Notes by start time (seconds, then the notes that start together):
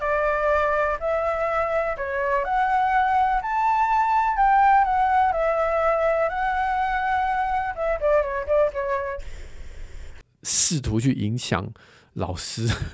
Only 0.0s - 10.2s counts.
0.00 D5
0.99 E5
1.97 C#5
2.44 F#5
3.41 A5
4.36 G5
4.84 F#5
5.32 E5
6.29 F#5
7.75 E5
8.00 D5
8.22 C#5
8.46 D5
8.73 C#5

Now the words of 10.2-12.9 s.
试图去影响老师